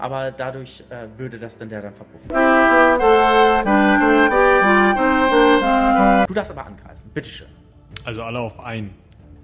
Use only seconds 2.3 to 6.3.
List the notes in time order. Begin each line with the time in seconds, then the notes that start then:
2.30 C4 E4 G4 E5
2.68 B3
2.97 A3 A4 C5 F#5
3.64 G3 D4 B4 G5
3.99 A3 C5
4.28 B3 G4 D5
4.60 G3 F4
4.94 C4 D#4 C5
5.28 A#3 D4
5.60 G#3 C4 F5
5.94 G3 B4